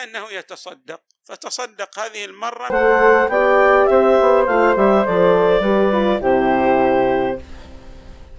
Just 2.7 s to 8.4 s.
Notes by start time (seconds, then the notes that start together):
2.70 A3 A4 C5 F#5
3.28 B3 G4 D5 G5
3.85 C4 C5 E5
4.20 B3
4.46 A3 F4 F5
4.75 G3 G4 E5
5.05 F3 A4 D5
5.60 G3 G4 B4
5.92 F4
6.19 C3 E4 G4 C5